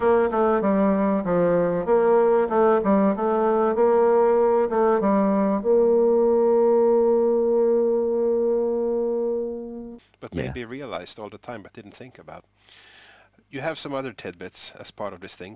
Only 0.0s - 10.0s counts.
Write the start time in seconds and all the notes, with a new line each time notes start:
0.00 A#3
0.31 A3
0.61 G3
1.24 F3
1.85 A#3
2.49 A3
2.84 G3
3.16 A3
3.75 A#3
4.69 A3
5.00 G3
5.62 A#3